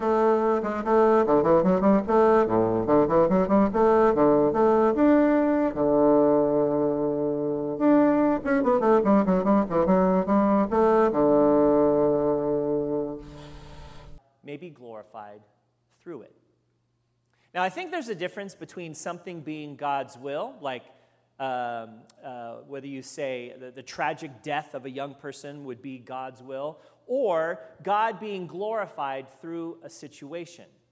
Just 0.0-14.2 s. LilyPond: \new Staff \with { instrumentName = "bassoon" } { \time 4/4 \tempo 4 = 146 a4. gis8 a4 d8 e8 | fis8 g8 a4 a,4 d8 e8 | fis8 g8 a4 d4 a4 | d'2 d2~ |
d2. d'4~ | d'8 cis'8 b8 a8 g8 fis8 g8 e8 | fis4 g4 a4 d4~ | d1 | }